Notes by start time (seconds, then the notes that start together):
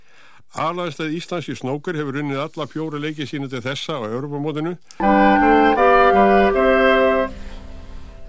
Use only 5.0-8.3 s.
5.00 G3 D4 B4 G5
5.40 A3 C5
5.74 B3 G4 D5 F5
6.12 G3 B4
6.53 C4 C5 E5